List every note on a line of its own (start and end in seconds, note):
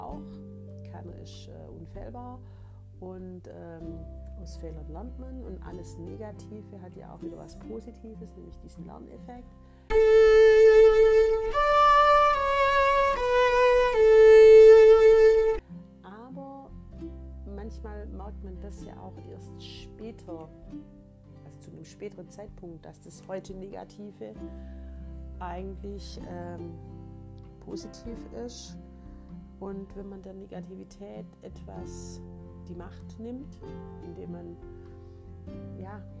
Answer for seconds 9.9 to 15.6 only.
9.90 11.50 A4
11.52 12.33 D5
12.34 13.15 C#5
13.16 13.93 B4
13.93 15.55 A4